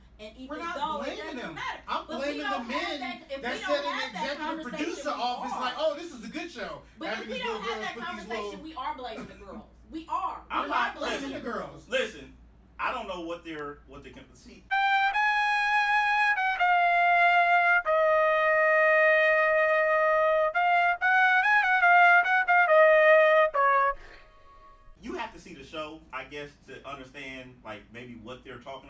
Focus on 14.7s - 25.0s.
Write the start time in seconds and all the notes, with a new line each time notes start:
14.70 G5
15.13 G#5
16.36 F#5
16.58 F5
17.85 D#5
20.54 F5
21.01 F#5
21.42 G#5
21.63 F#5
21.81 F5
22.24 F#5
22.47 F5
22.67 D#5
23.54 C#5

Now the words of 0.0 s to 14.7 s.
And even We're not though it blaming doesn't them. matter. I'm But blaming the men that, if that we don't said in the executive producer we office, like, oh, this is a good show. But if we don't have that girls put these conversation, little- we are blaming the girls. We are. I'm we not are blaming blaming the the girls. girls. Listen, I don't know what they're what they can see.